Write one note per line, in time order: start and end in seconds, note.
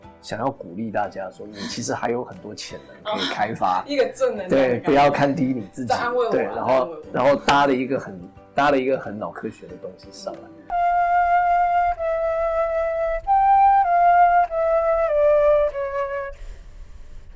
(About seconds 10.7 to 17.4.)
10.70 11.95 F5
11.96 13.21 E5
13.26 13.83 G5
13.83 14.46 F5
14.49 15.08 E5
15.08 15.71 D5
15.72 16.34 C#5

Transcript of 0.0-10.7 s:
想要鼓励大家说，你 其实还有很多潜能可以开发，一个正能量，对，不要看低你自己，对，然后然后搭了一个很搭了一个很脑科学的东西上来。